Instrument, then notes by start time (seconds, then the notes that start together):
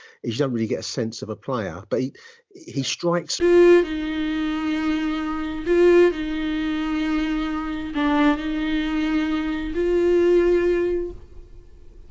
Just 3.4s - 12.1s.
viola
3.40 F4
3.83 D#4
5.66 F4
6.11 D#4
7.94 D4
8.37 D#4
9.74 F4